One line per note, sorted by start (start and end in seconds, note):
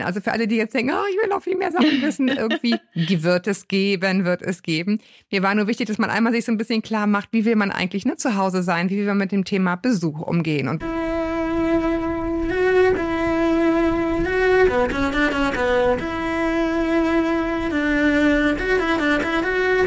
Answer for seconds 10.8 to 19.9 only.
10.80 12.50 E4
12.50 12.93 F#4
12.96 14.25 E4
14.25 14.68 F#4
14.68 14.90 B3
14.91 15.13 C#4
15.13 15.31 D4
15.31 15.53 C#4
15.55 15.98 B3
15.99 17.71 E4
17.71 18.57 D4
18.59 18.79 F#4
18.79 18.99 E4
18.99 19.20 D4
19.23 19.43 E4
19.43 19.86 F#4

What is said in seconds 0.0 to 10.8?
Also für alle, die jetzt denken, oh, ich will noch viel mehr Sachen wissen, irgendwie wird es geben, wird es geben. Mir war nur wichtig, dass man einmal sich so ein bisschen klar macht, wie will man eigentlich ne, zu Hause sein, wie will man mit dem Thema Besuch umgehen und